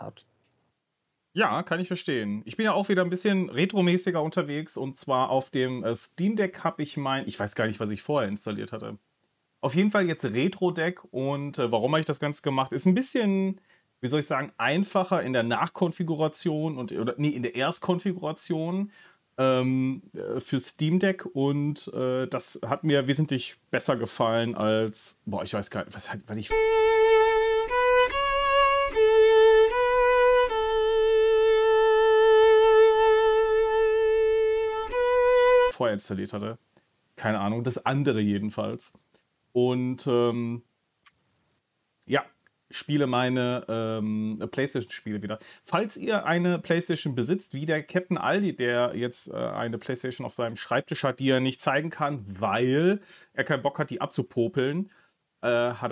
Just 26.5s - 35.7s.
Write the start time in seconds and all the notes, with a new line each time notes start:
26.50 A4
27.69 B4
28.11 C#5
28.94 A4
29.70 B4
30.48 A4
34.91 B4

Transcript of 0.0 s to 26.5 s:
hat. Ja, kann ich verstehen. Ich bin ja auch wieder ein bisschen retromäßiger unterwegs und zwar auf dem äh, Steam Deck habe ich mein, ich weiß gar nicht, was ich vorher installiert hatte. Auf jeden Fall jetzt Retro Deck und äh, warum habe ich das Ganze gemacht? Ist ein bisschen wie soll ich sagen, einfacher in der Nachkonfiguration und oder nee, in der Erstkonfiguration ähm, äh, für Steam Deck und äh, das hat mir wesentlich besser gefallen als, boah, ich weiß gar nicht, was, was ich